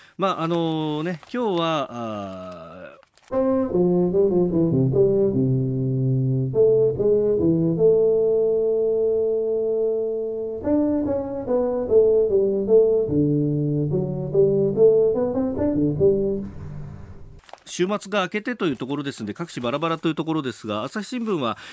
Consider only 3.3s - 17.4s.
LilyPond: \new Staff \with { instrumentName = "tuba" } { \time 4/4 \tempo 4 = 147 c'4 f4 g8 f8 e8 c8 | g4 c2. | a4 gis4 e4 a4~ | a1~ |
a2 d'4 cis'4 | b4 a4 g4 a4 | d2 fis4 g4 | a4 b8 c'8 d'8 d8 g4 | }